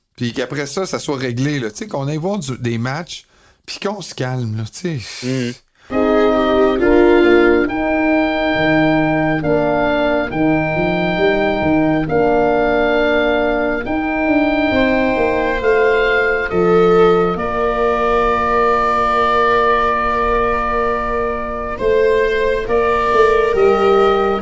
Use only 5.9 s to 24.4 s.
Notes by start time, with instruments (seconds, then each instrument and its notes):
5.90 tuba C4, horn D#4, viola G#4, oboe D#5
6.34 viola G4
6.78 tuba D4, viola F4, horn A#4, oboe F5
7.22 horn A#3
7.66 tuba D#4, horn D#4, viola A#4, oboe G5
8.55 tuba D#3
9.41 tuba A#3, horn D4, oboe F5
10.30 tuba D#3, horn D#4, oboe G5
10.75 tuba F3
11.17 tuba G3
11.61 tuba D#3
12.08 tuba A#3, horn D4, oboe F5
13.85 tuba D#4, horn D#4, oboe G5
14.26 tuba D4
14.71 tuba C4, viola C5
15.16 tuba A#3
15.60 tuba A3, horn F4, oboe F5
16.49 tuba F3, viola A4, oboe D#5
17.35 tuba A#3, viola A#4, oboe D5
21.77 tuba A3, viola C5, oboe C5
22.66 tuba A#3, viola A#4, oboe D5
23.12 tuba A3
23.52 tuba G3, horn G4, oboe D#5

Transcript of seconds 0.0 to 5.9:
puis qu'après ça, ça soit réglé, là, tu sais, qu'on aille voir du- des matchs, puis qu'on se calme, là, tu sais. Mhm.